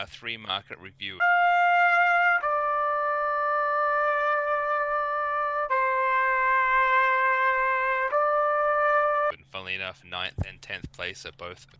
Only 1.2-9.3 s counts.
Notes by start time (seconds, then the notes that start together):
1.20 F5
2.42 D5
5.69 C5
8.11 D5